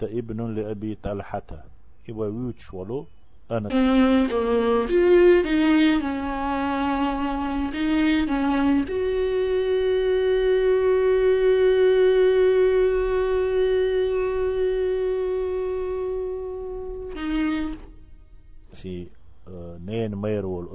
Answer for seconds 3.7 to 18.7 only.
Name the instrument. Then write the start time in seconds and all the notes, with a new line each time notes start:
viola
3.70 C4
4.30 A#3
4.89 F4
5.44 D#4
6.00 C#4
7.73 D#4
8.27 C#4
8.88 F#4
17.15 D#4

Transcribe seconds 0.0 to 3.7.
ابن لأبي طلحة. إبا ويوتش ولو أنا